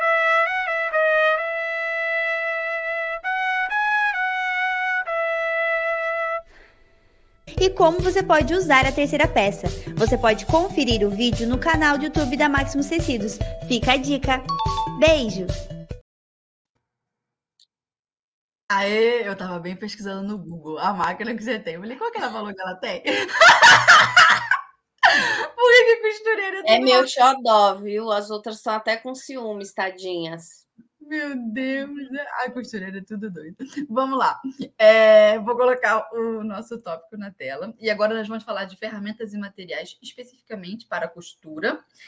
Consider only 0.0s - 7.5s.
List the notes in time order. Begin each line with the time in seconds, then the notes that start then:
0.00 E5
0.46 F#5
0.67 E5
0.91 D#5
1.37 E5
3.23 F#5
3.69 G#5
4.13 F#5
5.06 E5